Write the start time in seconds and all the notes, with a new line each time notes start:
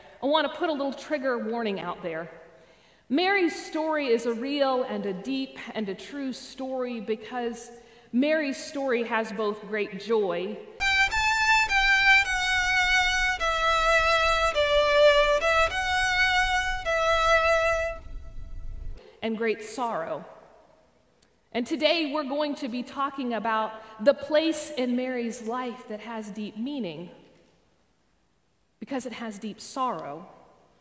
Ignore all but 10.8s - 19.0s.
10.80 G5
11.11 A5
11.68 G5
12.24 F#5
13.39 E5
14.54 D5
15.41 E5
15.70 F#5
16.84 E5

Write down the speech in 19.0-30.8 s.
and great sorrow. And today we're going to be talking about the place in Mary's life that has deep meaning because it has deep sorrow.